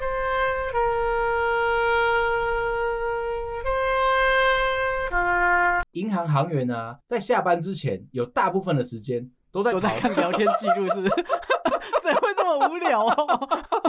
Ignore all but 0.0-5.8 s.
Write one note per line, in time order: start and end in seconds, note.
0.00 0.73 C5
0.73 3.64 A#4
3.64 5.11 C5
5.11 5.83 F4